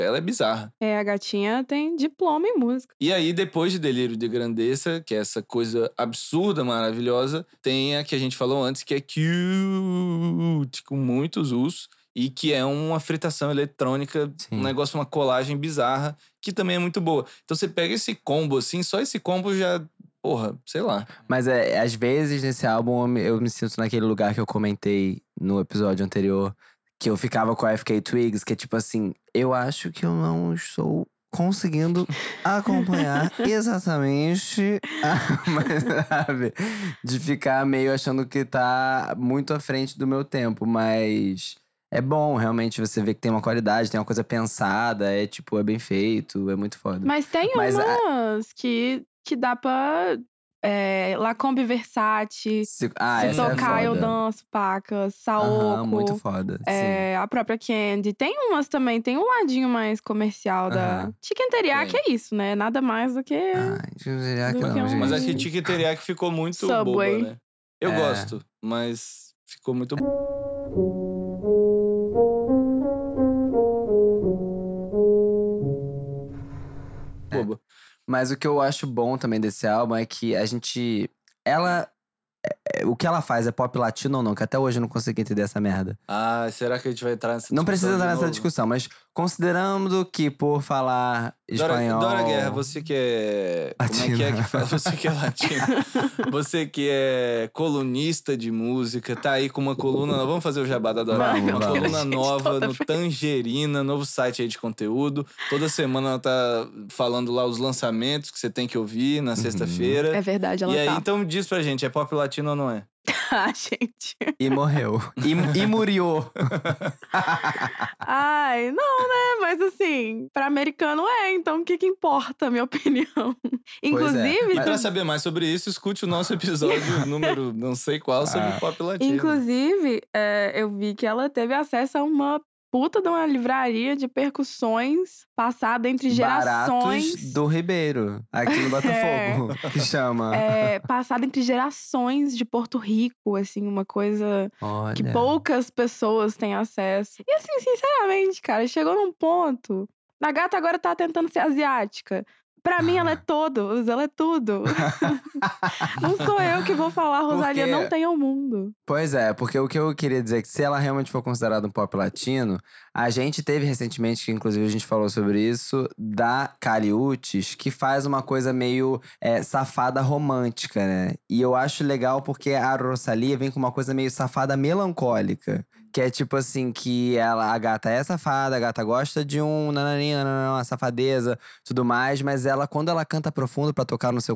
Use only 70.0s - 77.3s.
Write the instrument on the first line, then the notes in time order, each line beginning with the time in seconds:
tuba
70.00 C#4
70.75 F#3
71.42 G#3
72.14 A#3
72.47 C4
72.81 C#4
73.16 C4
73.52 A#3
73.86 G#3
74.22 F#3
74.91 G#3
75.61 C#3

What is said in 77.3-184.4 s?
boba. Mas o que eu acho bom também desse álbum é que a gente. Ela. é- O que ela faz é pop latino ou não? Que até hoje eu não consegui entender essa merda. Ah, será que a gente vai entrar nessa Não precisa discussão entrar nessa discussão, mas considerando que por falar Dora, espanhol. Dora Guerra, você que é. Como é que é que fala? Você que é latino. você que é colunista de música, tá aí com uma coluna. Vamos fazer o jabá da Dora Guerra. Uma coluna Gente, nova no vez. Tangerina, novo site aí de conteúdo. Toda semana ela tá falando lá os lançamentos que você tem que ouvir Uhum. na sexta-feira. É verdade, ela E aí, tá. então diz pra gente, é pop latino ou não é? Ah, gente. E morreu. E, e murió. Ai, não, né? Mas assim, pra americano é, então o que que importa, minha opinião? Inclusive, E pra saber mais sobre isso, escute o nosso episódio número não sei qual sobre Ah. pop latino. Inclusive, é, eu vi que ela teve acesso a uma puta de uma livraria de percussões passada entre gerações. Baratos do Ribeiro. Aqui no Botafogo. Que chama. É, passada entre gerações de Porto Rico, assim, uma coisa Olha. que poucas pessoas têm acesso. E assim, sinceramente, cara, chegou num ponto. A gata agora tá tentando ser asiática. Pra mim, ela é todos, ela é tudo. não sou eu que vou falar, Rosalia, Porque- não tem ao mundo. Pois é, porque o que eu queria dizer é que se ela realmente for considerada um pop latino, a gente teve recentemente, que inclusive a gente falou sobre isso, da Caliutes, que faz uma coisa meio é, safada romântica, né? E eu acho legal porque a Rosalia vem com uma coisa meio safada melancólica, Que é tipo assim, que ela, a gata é safada, a gata gosta de um nananinho, nananã, uma safadeza, tudo mais, mas ela, quando ela canta profundo pra tocar no seu